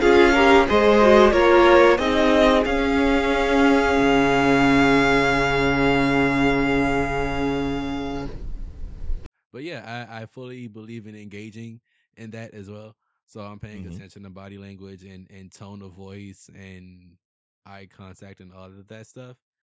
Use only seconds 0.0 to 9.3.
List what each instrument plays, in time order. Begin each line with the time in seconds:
0.00 cello C#4, viola F4, violin G#4 F5
0.33 viola G4, violin A#4
0.67 cello G#3, viola G#4, violin C5 D#5
1.01 viola F#4
1.31 cello A#3, viola F4, violin A#4 C#5
1.97 cello C4, viola D#4, violin G#4 D#5
2.64 viola C#4, cello C#4, violin F5
3.98 cello C#3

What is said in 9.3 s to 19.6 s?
but yeah, I, I fully believe in engaging in that as well. So I'm paying Mhm. attention to body language and and tone of voice and eye contact and all of that stuff.